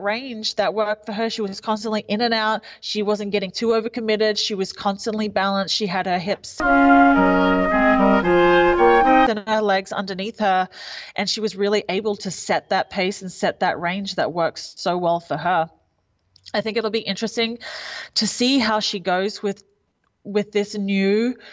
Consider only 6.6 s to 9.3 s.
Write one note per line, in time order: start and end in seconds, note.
6.60 7.16 C#4
6.60 7.68 C#4
6.60 7.14 F4
6.60 7.14 F5
7.14 7.69 F#3
7.14 7.67 A#4
7.14 8.21 D#5
7.68 7.97 G#3
7.68 8.22 C4
7.68 7.97 G#4
7.97 8.21 G3
7.97 8.23 A#4
8.21 8.75 F3
8.21 9.00 F4
8.21 8.76 C5
8.21 8.75 G#5
8.76 9.03 A#3
8.76 9.03 C#5
8.76 9.27 G5
9.00 9.27 C4
9.00 9.27 D#4
9.00 9.27 D#5